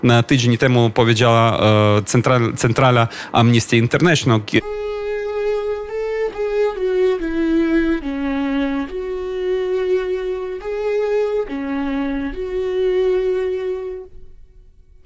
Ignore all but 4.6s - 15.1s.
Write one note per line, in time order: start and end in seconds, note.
4.60 5.88 G#4
5.88 6.31 A4
6.33 6.76 G#4
6.76 7.19 F#4
7.19 8.02 E4
8.02 8.87 C#4
8.88 10.60 F#4
10.60 11.46 G#4
11.48 12.33 C#4
12.33 14.04 F#4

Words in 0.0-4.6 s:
tygodni temu powiedziała e, central, centrala Amnesty International,